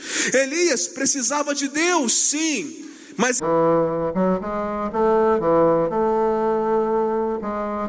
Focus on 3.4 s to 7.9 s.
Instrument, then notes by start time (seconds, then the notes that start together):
bassoon
3.40 E3
4.14 F#3
4.40 G#3
4.92 A3
5.39 E3
5.89 A3
7.41 G#3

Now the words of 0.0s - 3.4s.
Elias precisava de Deus, sim, mas